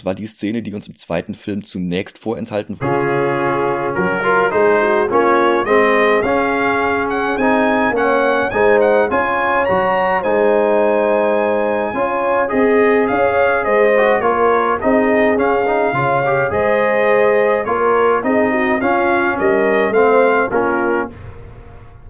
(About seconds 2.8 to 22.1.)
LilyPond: <<
  \new Staff \with { instrumentName = "trumpet" } { \time 4/4 \tempo 4 = 105 gis'2 ais'4 c''4 | cis''4 dis''4 f''4. fis''8 | gis''4 fis''4 gis''8 fis''8 gis''4 | ais''4 gis''2.~ |
gis''4 dis''4 f''4 dis''4 | cis''4 dis''4 f''2 | dis''2 cis''4 dis''4 | f''4 dis''4 f''4 ais'4 | }
  \new Staff \with { instrumentName = "horn" } { \time 4/4 f'2 fis'8 ais'8 gis'8 fis'8 | f'4 gis'2.~ | gis'4 cis''4 c''4 cis''4~ | cis''4 c''2. |
cis''4 gis'4 cis''4 c''4 | ais'4 gis'2 cis''4 | c''2 ais'4 gis'8 fis'8 | f'4 ais'4 c''4 f'4 | }
  \new Staff \with { instrumentName = "trombone" } { \time 4/4 cis'2~ cis'8 f'8 dis'4 | cis'4 c'4 cis'2 | dis'4 cis'4 dis'4 f'4 | fis'4 dis'2. |
f'4 gis'2~ gis'8 fis'8 | f'4 dis'4 cis'8 dis'8 f'8 g'8 | gis'2 f'4 dis'4 | cis'2 c'4 cis'4 | }
  \new Staff \with { instrumentName = "tuba" } { \time 4/4 cis2 fis4 gis4 | ais4 gis4 cis'2 | c'4 ais4 gis4 cis'4 | fis4 gis2. |
cis'4 c'4 cis'4 gis4 | ais4 c'4 cis'4 cis4 | gis2 ais4 c'4 | cis'4 g4 a4 ais4 | }
>>